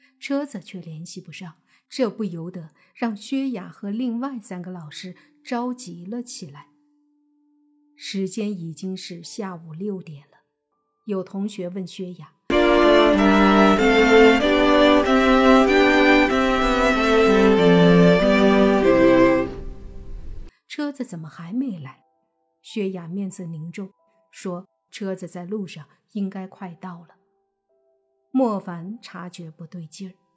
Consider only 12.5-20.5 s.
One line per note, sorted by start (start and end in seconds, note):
12.50 12.82 A#3
12.50 13.77 D4
12.50 13.13 F4
12.50 13.14 D5
12.83 13.13 A3
13.13 13.76 G3
13.13 13.77 A#4
13.13 13.78 E5
13.77 14.41 A3
13.77 14.40 C4
13.77 14.40 A4
13.77 14.39 F5
14.39 15.04 B3
14.39 15.04 D4
14.39 16.95 G4
14.39 15.03 D5
15.04 15.67 C4
15.04 15.64 C4
15.04 15.67 E5
15.64 16.28 B3
15.64 16.28 D4
15.64 16.29 G5
16.28 18.18 C4
16.28 16.61 C4
16.28 17.55 E5
16.61 16.93 B3
16.94 17.26 A3
16.94 18.21 A4
17.26 17.57 G3
17.57 18.19 F3
17.57 18.83 D5
18.19 18.82 G3
18.19 18.83 B3
18.19 19.49 G4
18.83 19.47 C3
18.83 19.46 E4
18.83 19.46 C5